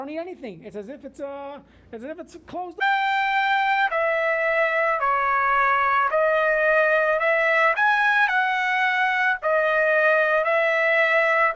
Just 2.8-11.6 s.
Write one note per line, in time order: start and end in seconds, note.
2.80 3.89 G5
3.91 5.00 E5
5.00 6.09 C#5
6.10 7.19 D#5
7.19 7.73 E5
7.75 8.28 G#5
8.28 9.37 F#5
9.42 10.44 D#5
10.44 11.53 E5